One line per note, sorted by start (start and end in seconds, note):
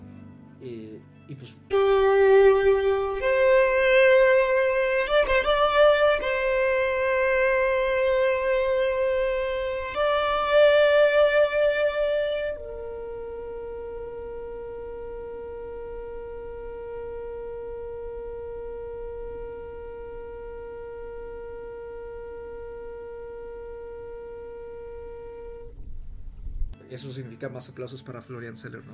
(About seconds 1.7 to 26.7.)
1.70 3.20 G4
3.20 5.07 C5
5.07 5.26 D5
5.26 5.44 C5
5.44 6.19 D5
6.21 9.94 C5
9.94 12.56 D5
12.56 25.69 A#4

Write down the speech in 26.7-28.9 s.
eso significa más aplausos para Florian Seller, ¿no?